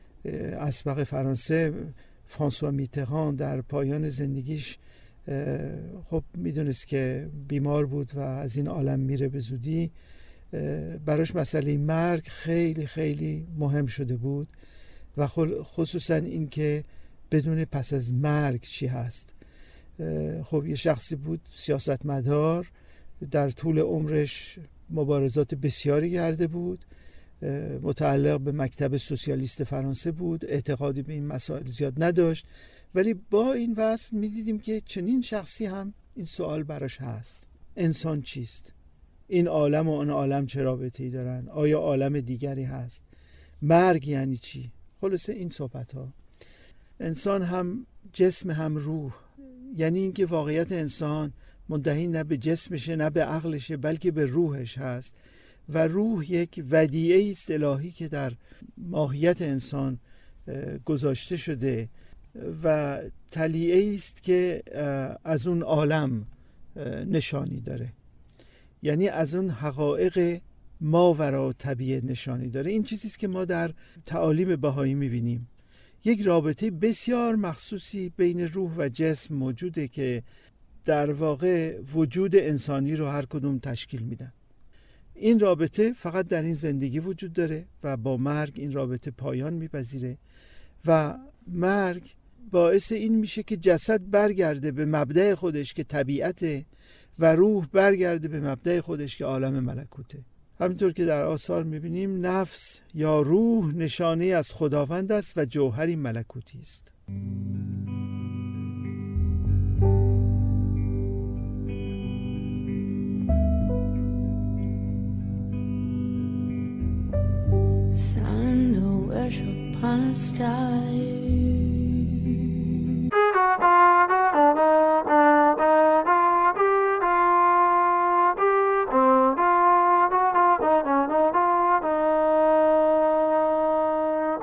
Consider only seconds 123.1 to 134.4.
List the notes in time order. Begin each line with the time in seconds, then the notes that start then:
123.11 G#4
123.33 F#4
123.61 F4
124.08 F#4
124.33 D4
124.55 D#4
125.08 D4
125.59 D#4
126.05 F4
126.56 G4
127.01 F4
128.38 G4
128.90 C4
129.36 F4
130.11 F#4
130.34 F4
130.61 D#4
130.84 C#4
131.08 D#4
131.33 F4
131.82 D#4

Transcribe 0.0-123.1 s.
اسبق فرانسه فرانسوا میتران در پایان زندگیش خب می‌دونست که بیمار بود و از این عالم میره به زودی براش مسئله مرگ خیلی خیلی مهم شده بود و خصوصا اینکه بدون پس از مرگ چی هست. خب یه شخصی بود سیاستمدار در طول عمرش مبارزات بسیاری کرده بود. متعلق به مکتب سوسیالیست فرانسه بود اعتقادی به این مسائل زیاد نداشت. ولی با این وصف می‌دیدیم که چنین شخصی هم این سوال براش هست. انسان چیست؟ این عالم و آن عالم چه رابطه ای دارن؟ آیا عالم دیگری هست؟ مرگ یعنی چی؟ خلاصه این صحبت ها انسان هم جسم هم روح. یعنی اینکه واقعیت انسان منتهی نه به جسمشه نه به عقلشه بلکه به روحش هست. و روح یک ودیعه است الهی که در ماهیت انسان گذاشته شده و تلیعه است که از اون عالم نشانی داره. یعنی از اون حقایق ما ورا طبیعه نشانی داره. این چیزی است که ما در تعالیم بهایی می‌بینیم. یک رابطه بسیار مخصوصی بین روح و جسم موجوده که در واقع وجود انسانی رو هر کدوم تشکیل میدن. این رابطه فقط در این زندگی وجود داره و با مرگ این رابطه پایان میپذیره و مرگ باعث این میشه که جسد برگرده به مبدع خودش که طبیعته و روح برگرده به مبدع خودش که عالم ملکوته. همینطور که در آثار می‌بینیم نفس یا روح نشانه از خداوند است و جوهری ملکوتی است. Sun to worship upon a star